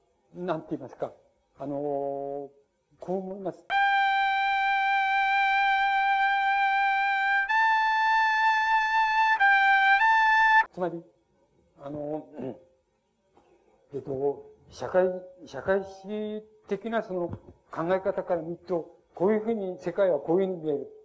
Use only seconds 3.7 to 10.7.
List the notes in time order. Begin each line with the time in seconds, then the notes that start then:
3.70 G5
7.48 A5
9.39 G5
9.99 A5